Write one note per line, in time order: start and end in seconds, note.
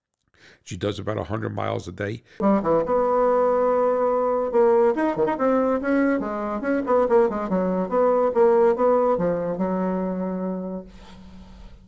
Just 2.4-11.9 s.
2.40 2.61 G3
2.62 2.83 E3
2.85 4.51 B3
4.51 4.94 A#3
4.95 5.16 D#4
5.16 5.26 D#3
5.26 5.36 D#4
5.38 5.80 C4
5.81 6.19 C#4
6.19 6.61 G#3
6.61 6.82 C#4
6.86 7.07 B3
7.08 7.29 A#3
7.29 7.49 G#3
7.49 7.89 F#3
7.89 8.31 B3
8.34 8.75 A#3
8.75 9.17 B3
9.17 9.57 F3
9.57 10.84 F#3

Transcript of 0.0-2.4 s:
She does about 100 miles a day,